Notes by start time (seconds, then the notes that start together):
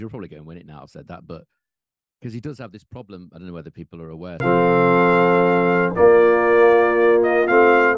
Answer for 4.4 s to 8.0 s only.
4.40 F3 C4 A4 F5
5.94 A#3 F4 D5
7.23 D#5
7.47 A3 C4 F5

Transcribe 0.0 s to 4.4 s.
He'll probably go and win it now. I've said that, but because he does have this problem. I don't know whether people are aware.